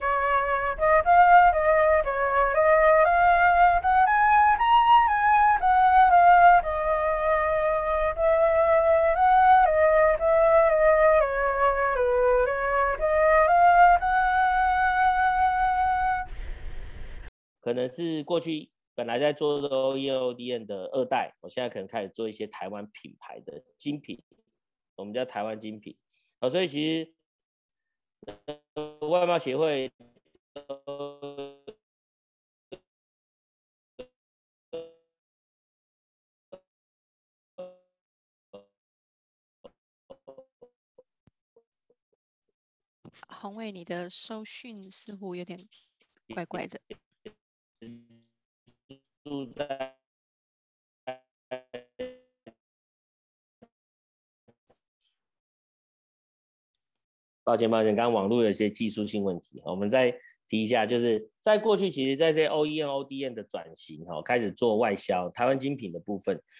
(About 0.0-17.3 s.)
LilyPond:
\new Staff \with { instrumentName = "flute" } { \time 4/4 \tempo 4 = 118 cis''4. dis''8 f''4 dis''4 | cis''4 dis''4 f''4. fis''8 | gis''4 ais''4 gis''4 fis''4 | f''4 dis''2. |
e''2 fis''4 dis''4 | e''4 dis''4 cis''4. b'8~ | b'8 cis''4 dis''4 f''4 fis''8~ | fis''1 | }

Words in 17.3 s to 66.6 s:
可能是过去本来在做 OEM、ODM 的二代，我现在可能开始做一些台湾品牌的精品，我们叫台湾精品。啊，所以其实外贸协会。宏伟，你的收讯似乎有点怪怪的。住在。抱歉，抱歉，刚刚网络有一些技术性问题，我们再 提一下，就是在过去，其实在这 OEM、ODM 的转型，哈，开始做外销台湾精品的部分。